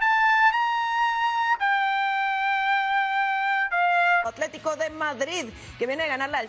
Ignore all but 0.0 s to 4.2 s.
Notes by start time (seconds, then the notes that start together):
0.00 A5
0.52 A#5
1.59 G5
3.71 F5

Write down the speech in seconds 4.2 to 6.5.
a Atlético de Madrid que viene a ganarle al